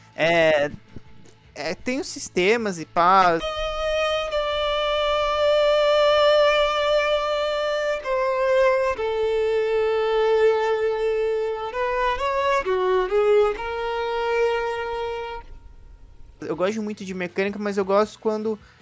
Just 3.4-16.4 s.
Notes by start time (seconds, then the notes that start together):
3.40 D#5
4.30 D5
8.04 C5
8.96 A4
11.72 B4
12.18 C#5
12.64 F#4
13.08 G#4
13.56 A#4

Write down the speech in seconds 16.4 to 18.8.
Eu gosto muito de mecânica, mas eu gosto quando